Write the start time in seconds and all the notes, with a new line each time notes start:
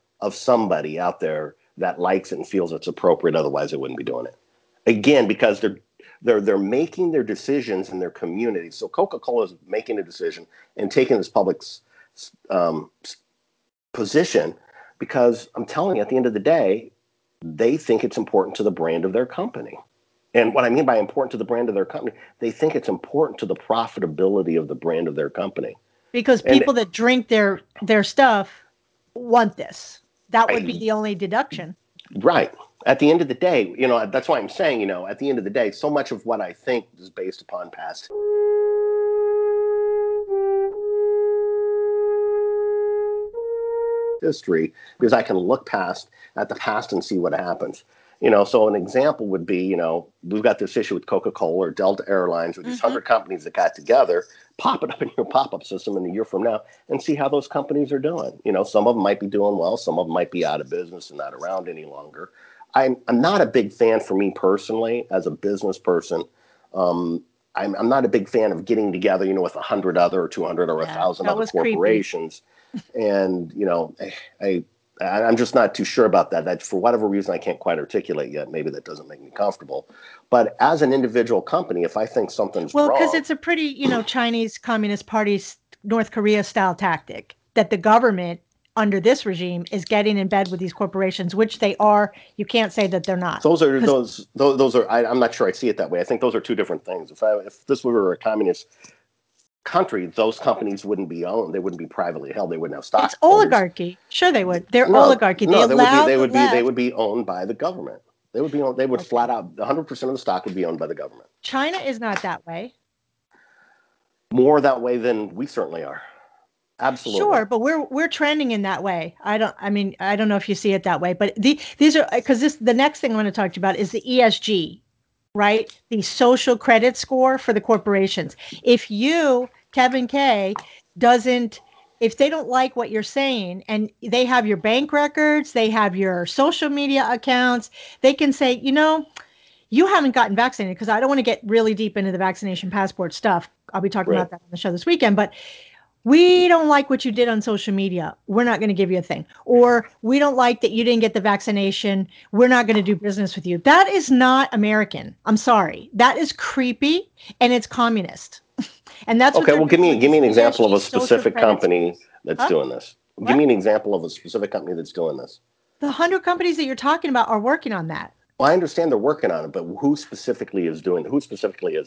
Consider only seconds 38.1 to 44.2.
38.10 G#4
40.27 G4
40.71 G#4
43.33 A#4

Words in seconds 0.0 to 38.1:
of somebody out there that likes it and feels it's appropriate. Otherwise, they wouldn't be doing it. Again, because they're they're they're making their decisions in their community. So Coca-Cola is making a decision and taking this public um, position because I'm telling you, at the end of the day, they think it's important to the brand of their company. And what I mean by important to the brand of their company, they think it's important to the profitability of the brand of their company. Because people and, that drink their their stuff want this. That would be the only deduction. Right. At the end of the day, you know, that's why I'm saying, you know, at the end of the day, so much of what I think is based upon past